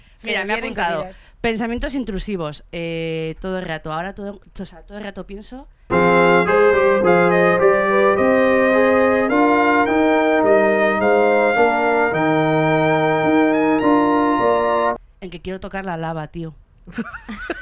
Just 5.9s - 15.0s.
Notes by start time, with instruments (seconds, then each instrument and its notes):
5.90 tuba F3, trombone C4, horn G#4, trumpet F5
6.45 tuba G#3, trombone G#4, trumpet C5, horn C5
6.72 tuba G3, trombone G4
7.02 tuba F3, trombone G#4, trumpet F5
7.30 trumpet D#5
7.58 tuba G3, trombone G4, trumpet D5
7.89 horn B4
8.15 tuba C4, horn C5, trumpet D#5
8.73 trombone G#4
9.28 tuba D4, trombone F4, horn A#4, trumpet F5
9.86 tuba D#4, trombone D#4, trumpet G5
10.42 tuba G3, trumpet D#5
10.99 tuba G#3, horn C5, trumpet F5
11.54 tuba A#3, trombone D4, horn A#4
12.11 tuba D#3, trombone D#4, trumpet G5
13.23 tuba D#4
13.53 trumpet G#5
13.79 tuba D4, trombone F4, trumpet A#5
14.39 tuba A#3, horn D5